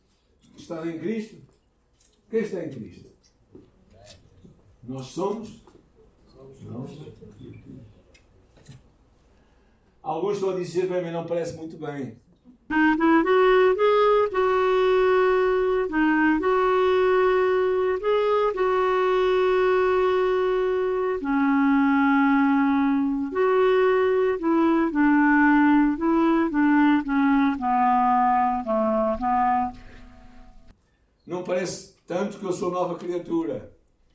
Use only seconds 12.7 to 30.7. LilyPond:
\new Staff \with { instrumentName = "clarinet" } { \time 4/4 \tempo 4 = 113 dis'8 e'8 fis'4 gis'4 fis'4~ | fis'2 dis'4 fis'4~ | fis'2 gis'4 fis'4~ | fis'1 |
cis'1 | fis'2 e'4 d'4~ | d'4 e'4 d'4 cis'4 | b2 a4 b4 | }